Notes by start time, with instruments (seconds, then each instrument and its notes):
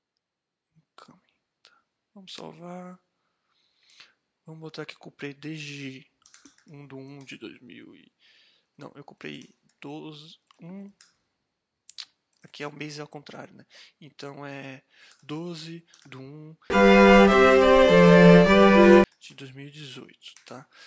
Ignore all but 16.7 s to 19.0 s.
16.70 cello G3, viola G4, violin B4 F5
17.27 cello C4, violin C5 E5
17.61 violin D5
17.87 cello F3, viola A4
18.45 cello G3, viola G4, violin B4
18.75 viola F4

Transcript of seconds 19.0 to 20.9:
de 2018, tá?